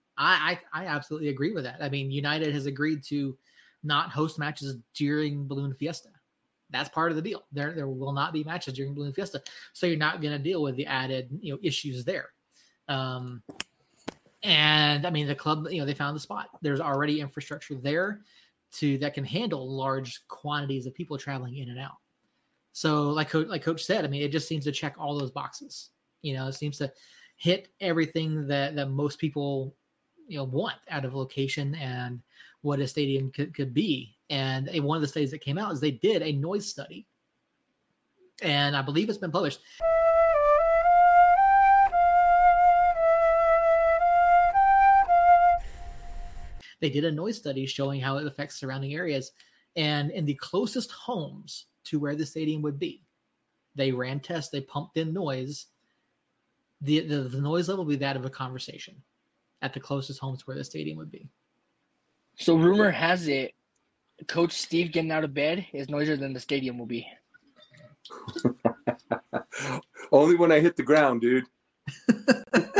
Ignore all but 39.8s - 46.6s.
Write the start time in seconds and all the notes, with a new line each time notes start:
39.80 E5
40.33 D5
40.57 E5
40.83 F5
41.35 G5
41.91 F5
42.94 E5
43.99 F5
44.53 G5
45.06 F5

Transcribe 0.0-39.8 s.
I, I, I absolutely agree with that. I mean, United has agreed to not host matches during Balloon Fiesta. That's part of the deal. There, there will not be matches during Balloon Fiesta, so you're not going to deal with the added, you know, issues there. Um, and I mean, the club, you know, they found the spot. There's already infrastructure there to that can handle large quantities of people traveling in and out. So, like like Coach said, I mean, it just seems to check all those boxes. You know, it seems to hit everything that that most people you know want out of location and what a stadium could, could be. And one of the studies that came out is they did a noise study. And I believe it's been published.